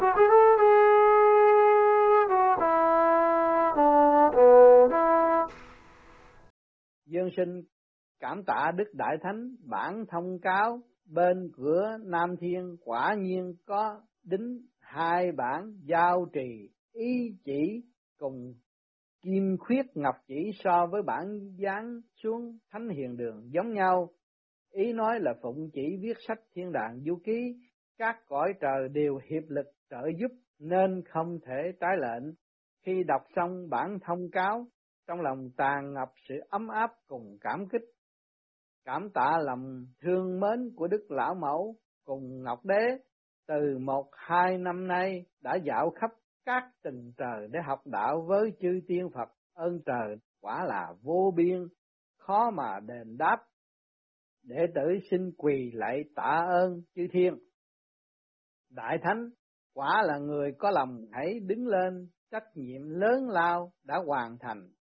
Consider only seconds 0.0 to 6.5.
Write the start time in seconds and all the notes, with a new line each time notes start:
0.00 F#4
0.15 G#4
0.29 A4
0.58 G#4
2.28 F#4
2.59 E4
3.74 D4
4.33 B3
4.89 E4